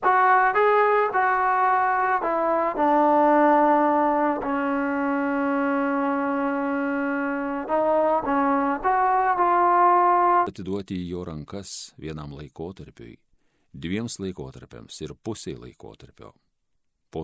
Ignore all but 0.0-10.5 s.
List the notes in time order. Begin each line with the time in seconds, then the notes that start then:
0.03 F#4
0.54 G#4
1.13 F#4
2.21 E4
2.75 D4
4.42 C#4
7.68 D#4
8.25 C#4
8.83 F#4
9.37 F4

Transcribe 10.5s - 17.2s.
atiduoti į jo rankas vienam laikotarpiui, dviems laikotarpiams ir pusiai laikotarpio. Po